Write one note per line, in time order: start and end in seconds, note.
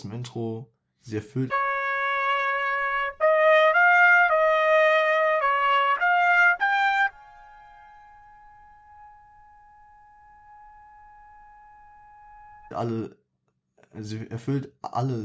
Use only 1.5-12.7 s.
1.50 3.14 C#5
3.19 3.73 D#5
3.73 4.29 F5
4.29 5.40 D#5
5.40 5.96 C#5
6.00 6.56 F5
6.59 7.10 G5
7.10 12.71 G#5